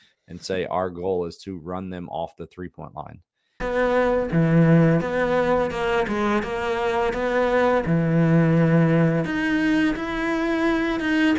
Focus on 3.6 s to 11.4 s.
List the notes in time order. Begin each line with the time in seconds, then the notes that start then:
3.60 B3
4.32 E3
5.01 B3
5.70 A#3
6.07 G#3
6.42 A#3
7.13 B3
7.85 E3
9.24 D#4
9.96 E4
10.99 D#4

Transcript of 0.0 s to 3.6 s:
and say our goal is to run them off the three point line